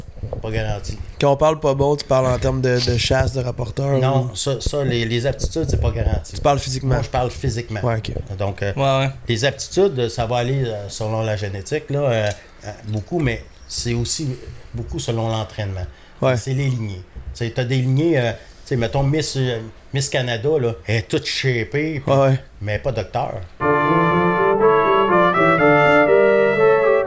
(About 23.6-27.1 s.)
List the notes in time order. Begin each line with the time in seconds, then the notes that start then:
23.60 D3 F4 A4 D5
23.85 E3
24.11 F3
24.36 G3
24.59 A3 E4 C#5
24.84 G3
25.08 F3 F4 D5
25.33 E3 G4 C#5 E5
25.57 D3 A4 D5 F5
25.85 D4
26.06 G3 A#4 E5
26.55 A3 A4 C#5
26.83 G4